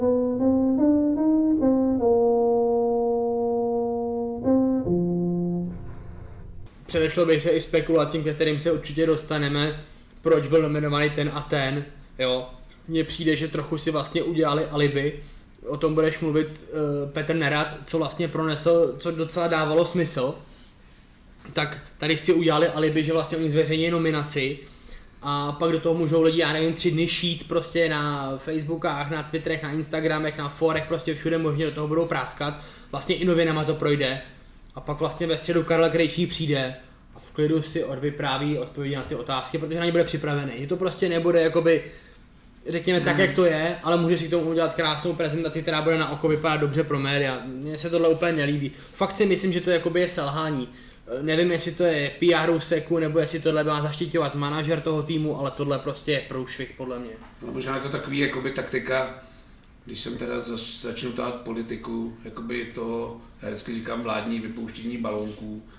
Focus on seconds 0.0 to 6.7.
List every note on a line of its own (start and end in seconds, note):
0.00 0.39 B3
0.39 0.78 C4
0.78 1.16 D4
1.16 1.56 D#4
1.60 1.99 C4
1.99 4.42 A#3
4.44 4.85 C4
4.85 5.66 F3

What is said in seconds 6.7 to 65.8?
předešlo bych se i spekulacím, ke kterým se určitě dostaneme, proč byl nominovaný ten a ten, jo. Mně přijde, že trochu si vlastně udělali alibi, o tom budeš mluvit uh, Petr Nerad, co vlastně pronesl, co docela dávalo smysl, tak tady si udělali alibi, že vlastně oni zveřejní nominaci a pak do toho můžou lidi, já nevím, tři dny šít prostě na Facebookách, na Twitterech, na Instagramech, na forech, prostě všude možně do toho budou práskat. Vlastně i novinama to projde. A pak vlastně ve středu Karla Krejčí přijde a v klidu si odvypráví odpovědi na ty otázky, protože na ně bude připravený. Že to prostě nebude jakoby řekněme tak, jak to je, ale může si k tomu udělat krásnou prezentaci, která bude na oko vypadat dobře pro média. Mně se tohle úplně nelíbí. Fakt si myslím, že to jakoby je selhání. Eh, Nevím, jestli to je PR seku, nebo jestli tohle má zaštiťovat manažer toho týmu, ale tohle prostě je průšvih podle mě. No, možná je to takový jakoby taktika, když jsem teda zač, začnu tát politiku, jakoby to, já vždycky říkám vládní vypouštění balónků,